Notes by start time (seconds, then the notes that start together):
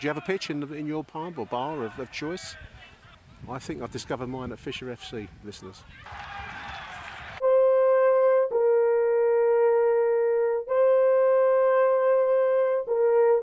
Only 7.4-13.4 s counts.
7.40 C5
8.51 A#4
10.67 C5
12.87 A#4